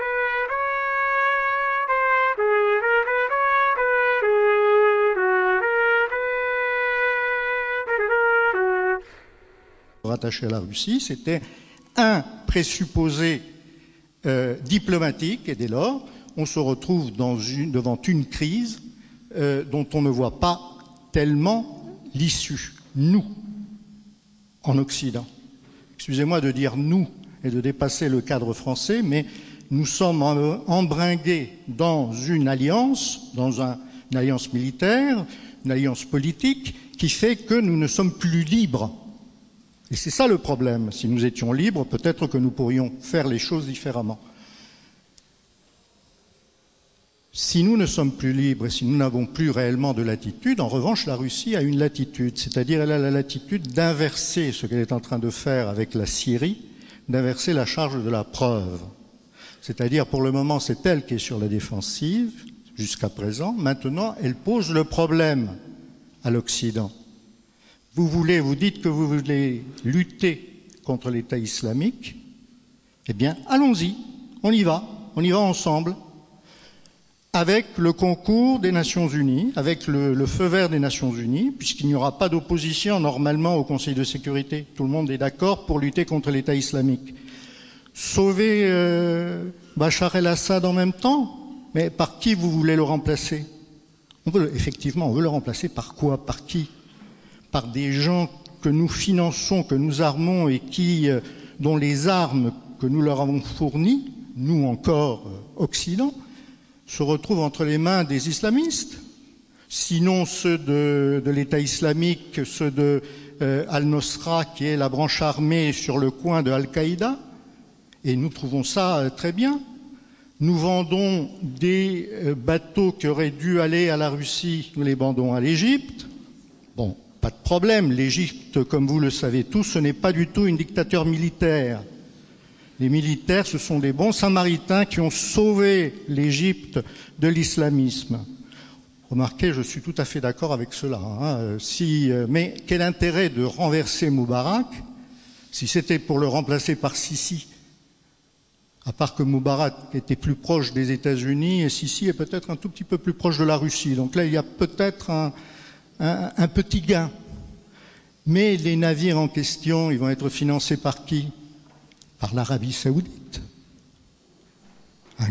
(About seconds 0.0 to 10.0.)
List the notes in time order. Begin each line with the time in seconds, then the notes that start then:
0.00 B4
0.49 C#5
1.88 C5
2.38 G#4
2.81 A#4
3.05 B4
3.29 C#5
3.76 B4
4.22 G#4
5.16 F#4
5.61 A#4
6.10 B4
7.87 A#4
7.98 G#4
8.09 A#4
8.54 F#4